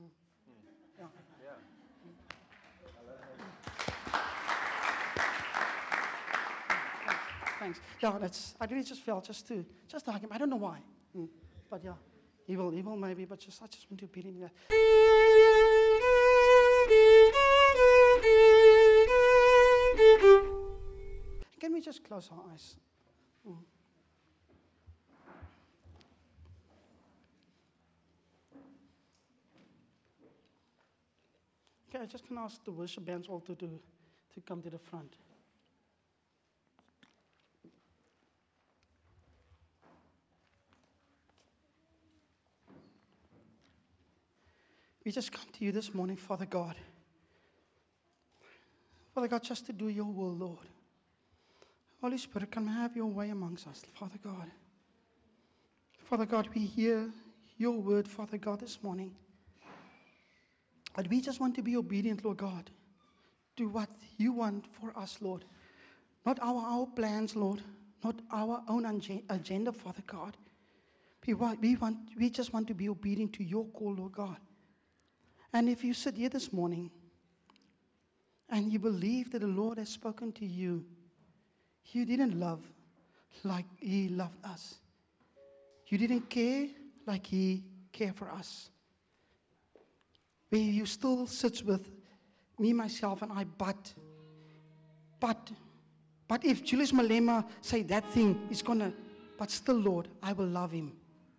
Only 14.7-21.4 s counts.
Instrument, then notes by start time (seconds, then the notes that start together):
violin
14.70 A4
16.00 B4
16.88 A4
17.32 C#5
17.75 B4
18.22 A4
19.06 B4
19.97 A4
20.21 G4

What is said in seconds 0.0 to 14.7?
Mm. Yeah. yeah. Thanks. Yeah, that's. I really just felt just to just hug him. I don't know why, mm. but yeah, he will, he will maybe. But just I just want to be in that.